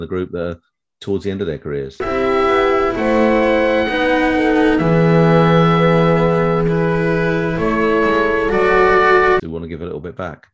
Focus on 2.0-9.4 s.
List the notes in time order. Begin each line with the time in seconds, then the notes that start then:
2.00 C4 E4 G4 E5
2.47 B3
2.95 A3 C5 F#5
3.88 B3 D#4 B4
4.35 A4
4.78 E3 B3 G#4 E5
6.68 E4 B4
7.57 A3 A4 C#5
8.04 G#3
8.48 F#3 F#4 D5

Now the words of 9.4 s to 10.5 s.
who want to give a little bit back.